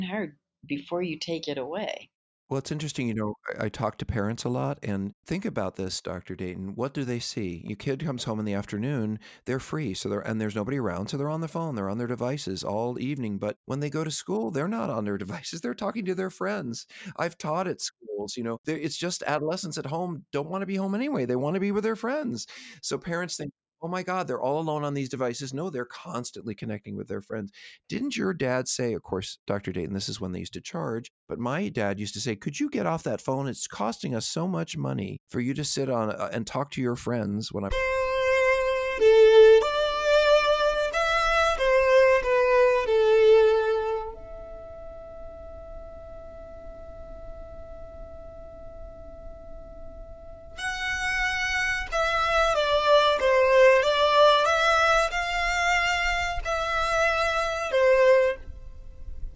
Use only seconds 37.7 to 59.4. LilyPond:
\new Staff \with { instrumentName = "violin" } { \time 4/4 \tempo 4 = 93 c''2 a'4 d''4~ | d''4 e''4 c''4 b'4 | a'2 e''2~ | e''1~ |
e''1 | fis''2 e''4 d''4 | c''4 d''4 e''4 f''4~ | f''4 e''2 c''4 | }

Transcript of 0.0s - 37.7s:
hard before you take it away. Well, it's interesting. You know, I, talk to parents a lot and think about this, Dr. Dayton. What do they see? Your kid comes home in the afternoon, they're free. So they're, and there's nobody around. So they're on the phone, they're on their devices all evening. But when they go to school, they're not on their devices. They're talking to their friends. I've taught at schools, you know, it's just adolescents at home don't want to be home anyway. They want to be with their friends. So parents think, oh my God, they're all alone on these devices. No, they're constantly connecting with their friends. Didn't your dad say, of course, Dr. Dayton, this is when they used to charge, but my dad used to say, could you get off that phone? It's costing us so much money for you to sit on uh, and talk to your friends when I